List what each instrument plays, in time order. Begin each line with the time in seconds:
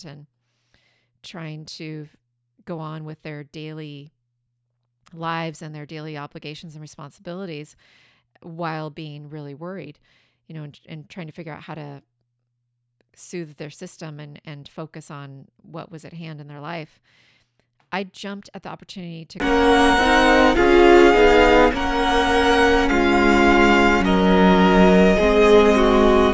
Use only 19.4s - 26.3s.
19.40 cello A#3, viola C#4, violin A#4 F#5
19.97 cello C4, viola D#4
20.55 cello C#4, viola F4, violin G#4 F5
21.13 cello B3, viola D#4
21.71 cello A#3, viola C#4, violin A#4 F#5
22.88 cello G#3, violin F4 F5
24.00 cello F#3, violin A#4 D#5
25.16 cello G#3, viola C4, violin G#4
25.76 violin F#4